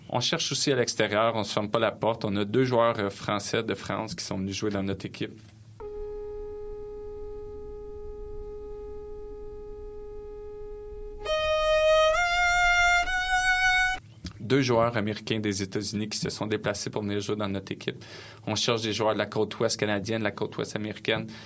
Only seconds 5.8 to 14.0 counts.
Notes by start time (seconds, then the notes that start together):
5.80 G#4
11.25 D#5
12.14 F5
13.05 F#5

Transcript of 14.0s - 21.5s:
deux joueurs américains des États-Unis qui se sont déplacés pour venir jouer dans notre équipe. On cherche des joueurs de la côte ouest canadienne, de la côte ouest américaine.